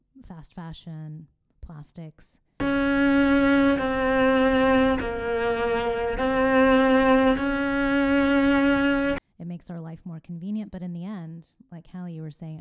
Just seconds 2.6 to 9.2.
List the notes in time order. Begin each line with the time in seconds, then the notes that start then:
2.60 C#4
3.78 C4
4.99 A#3
6.18 C4
7.37 C#4